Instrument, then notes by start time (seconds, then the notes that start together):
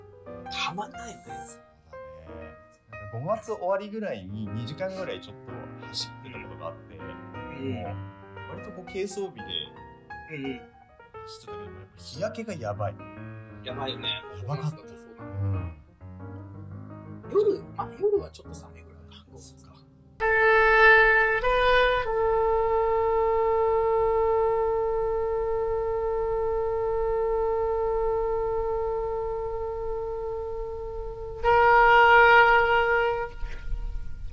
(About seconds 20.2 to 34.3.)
oboe
20.20 A4
21.42 B4
22.05 A4
31.43 A#4